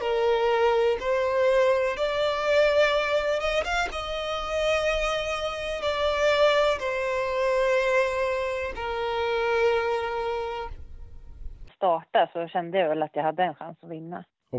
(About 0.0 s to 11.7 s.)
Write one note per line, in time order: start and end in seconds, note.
0.00 0.97 A#4
0.99 1.96 C5
1.96 3.40 D5
3.40 3.64 D#5
3.64 3.88 F5
3.91 5.82 D#5
5.82 6.78 D5
6.79 8.72 C5
8.75 10.68 A#4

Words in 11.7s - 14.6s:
startade så kände jag väl att jag hade en chans att vinna. Och